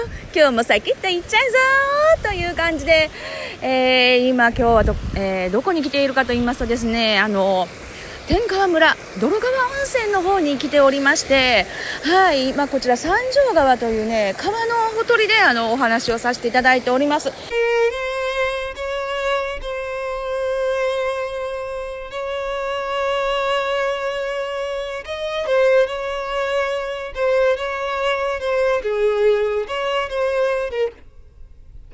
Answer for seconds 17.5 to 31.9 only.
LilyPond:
\new Staff \with { instrumentName = "violin" } { \time 4/4 \tempo 4 = 143 ais'4 c''2 cis''4~ | cis''4 c''2.~ | c''2. cis''4~ | cis''1~ |
cis''2 dis''4 c''4 | cis''2. c''4 | cis''2 c''4 gis'4~ | gis'4 cis''4 c''4. ais'8 | }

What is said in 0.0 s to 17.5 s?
今日も先っと行っちゃうぞという感じで、えー、今今日はど、えー、どこに来ているかと言いますとですね、あの、天川村泥川温泉の方に来ておりまして、はい、まあ、こちら三条川というね川のほとりであのお話をさせていただいております。